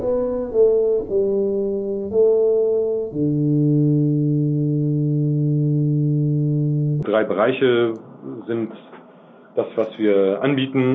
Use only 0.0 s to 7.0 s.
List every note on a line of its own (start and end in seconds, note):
0.00 0.52 B3
0.52 1.03 A3
1.09 2.10 G3
2.10 3.11 A3
3.11 6.99 D3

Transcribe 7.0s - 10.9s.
drei Bereiche sind das, was wir anbieten